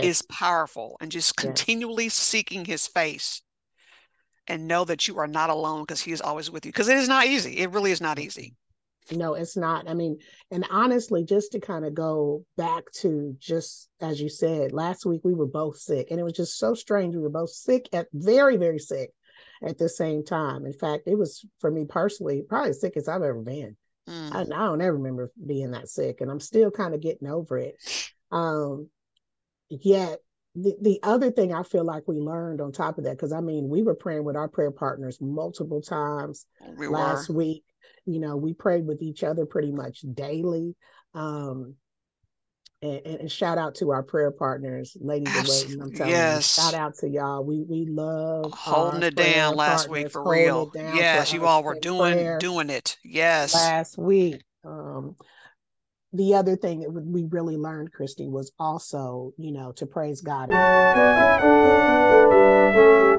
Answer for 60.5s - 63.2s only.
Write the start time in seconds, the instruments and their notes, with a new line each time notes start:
60.50 tuba F#3, trombone F#4, horn C#5, trumpet A5
60.94 tuba B3, horn D5, trumpet G#5
61.15 tuba C#4, trombone E4, horn E5
61.38 trombone D4, tuba D4, horn A4, trumpet F#5
61.64 tuba C#4
61.85 tuba B3, horn B4
62.09 tuba A3
62.30 tuba G3, trumpet E5
62.73 tuba A3, trombone C#4, horn A4
62.98 horn G4